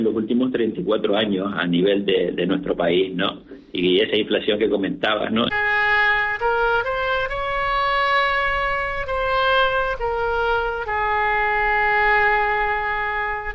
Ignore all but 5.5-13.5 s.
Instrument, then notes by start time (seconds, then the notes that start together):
oboe
5.50 G#4
6.40 A#4
6.84 C5
7.29 C#5
9.06 C5
9.99 A#4
10.86 G#4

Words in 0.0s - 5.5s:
los últimos 34 años a nivel de, de nuestro país, ¿no? Y esa inflación que comentabas, ¿no?